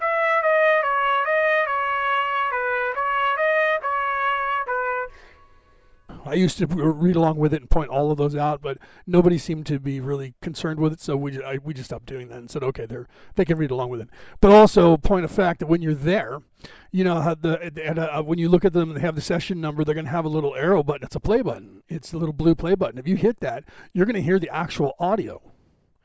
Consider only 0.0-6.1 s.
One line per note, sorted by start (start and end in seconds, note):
0.00 0.42 E5
0.42 0.83 D#5
0.83 1.25 C#5
1.25 1.66 D#5
1.66 2.51 C#5
2.51 2.94 B4
2.95 3.37 C#5
3.37 3.79 D#5
3.82 4.66 C#5
4.66 5.09 B4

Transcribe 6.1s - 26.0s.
I used to read along with it and point all of those out, but nobody seemed to be really concerned with it, so we I, we just stopped doing that and said okay, they they can read along with it. But also point of fact that when you're there you know the uh, when you look at them and they have the session number they're going to have a little arrow button it's a play button. It's a little blue play button. If you hit that you're going to hear the actual audio.